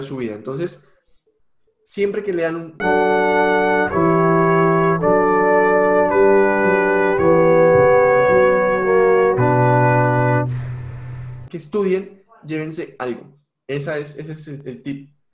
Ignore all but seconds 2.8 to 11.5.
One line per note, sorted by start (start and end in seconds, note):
2.80 3.90 F#3
2.80 3.90 D4
2.80 3.90 A4
2.80 3.89 F#5
3.90 5.03 E3
3.90 5.00 E4
3.90 4.99 G4
3.90 4.99 C#5
4.99 6.12 F#3
4.99 7.17 D4
4.99 6.08 A4
4.99 6.10 D5
6.10 6.63 G3
6.10 8.28 G4
6.10 7.18 B4
6.63 7.18 F#3
7.17 7.73 E3
7.17 8.81 B3
7.17 9.36 C#5
7.74 8.28 C#3
8.28 9.37 F#3
8.28 10.46 F#4
8.82 9.37 A#3
9.37 10.46 B2
9.37 10.48 D4
9.37 10.46 B4